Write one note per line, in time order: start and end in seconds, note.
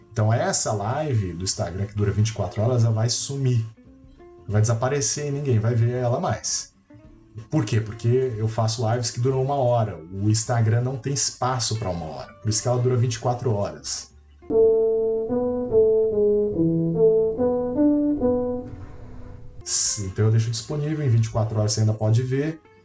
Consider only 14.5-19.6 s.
14.50 15.29 A3
15.29 15.70 B3
15.70 16.11 A3
16.11 16.52 G#3
16.55 16.94 E3
16.94 17.35 A3
17.37 17.75 B3
17.75 18.16 D4
18.20 18.61 B3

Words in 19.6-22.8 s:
Então eu deixo disponível, em 24 horas você ainda pode ver,